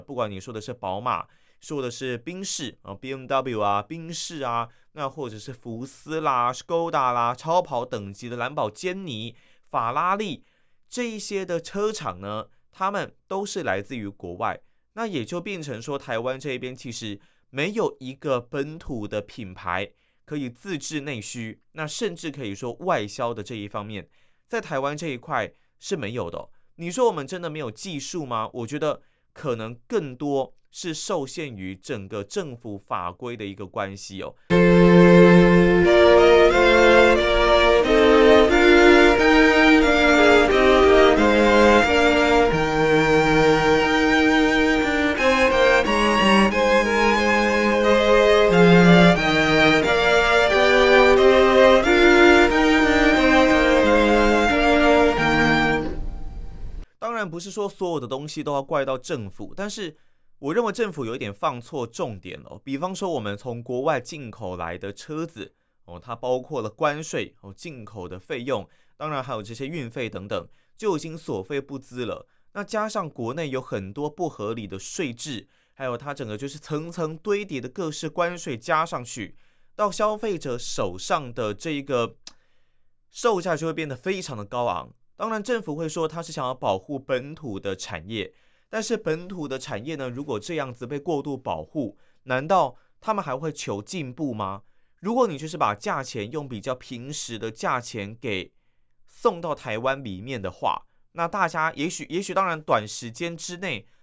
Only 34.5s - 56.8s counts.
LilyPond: <<
  \new Staff \with { instrumentName = "violin" } { \time 4/4 \tempo 4 = 90 c''2 d''8 dis''8 f''4 | d''4 dis''4 f''4 g''4 | f''4 dis''4 f''2 | g''1 |
gis''8 g''8 ais''4 gis''2 | dis''4 f''4 g''4 f''4 | g''4 dis''4 f''4 g''4~ | g''4 f''2 g''4 | }
  \new Staff \with { instrumentName = "violin" } { \time 4/4 a'2 ais'4 c''4 | ais'4 a'4 ais'2~ | ais'8 gis'8 g'4 c''4 ais'4~ | ais'1 |
c''4 cis''4 c''8 ais'8 c''4~ | c''4. d''8 dis''4 d''4~ | d''4 c''4 ais'2 | c''2 ais'2 | }
  \new Staff \with { instrumentName = "viola" } { \time 4/4 f'1~ | f'4 dis'4 f'4 dis'4 | d'4 dis'2 d'4 | dis'1~ |
dis'1 | gis'2 ais'2 | g'2 f'4 dis'4~ | dis'2 d'4 ais4 | }
  \new Staff \with { instrumentName = "cello" } { \time 4/4 f2 ais4 a4 | ais4 c'4 d'4 dis'4 | ais4 c'8 ais8 gis4 ais4 | dis2 dis'4. d'8 |
c'8 ais8 gis8 g8 gis2~ | gis4 f4 dis4 ais4 | b4 c'4 d'4 dis'8 d'8 | c'8 ais8 gis4 ais4 dis4 | }
>>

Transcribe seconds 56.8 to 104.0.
当然不是说所有的东西都要怪到政府，但是我认为政府有一点放错重点了。比方说我们从国外进口来的车子哦，它包括了关税哦、进口的费用，当然还有这些运费等等，就已经所费不貲了。那加上国内有很多不合理的税制，还有它整个就是层层堆叠的各式关税加上去，到消费者手上的这一个售价就会变得非常的高昂。当然，政府会说它是想要保护本土的产业，但是本土的产业呢，如果这样子被过度保护，难道他们还会求进步吗？如果你就是把价钱用比较平实的价钱给送到台湾里面的话，那大家也许，也许当然，短时间之内